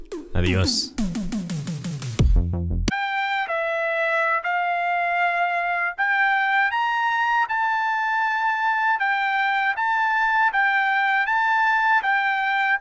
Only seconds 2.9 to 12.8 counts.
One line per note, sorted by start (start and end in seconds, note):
2.90 3.47 G5
3.48 4.43 E5
4.43 5.95 F5
5.97 6.71 G5
6.71 7.47 A#5
7.48 8.99 A5
8.99 9.75 G5
9.76 10.52 A5
10.53 11.26 G5
11.26 12.02 A5
12.02 12.78 G5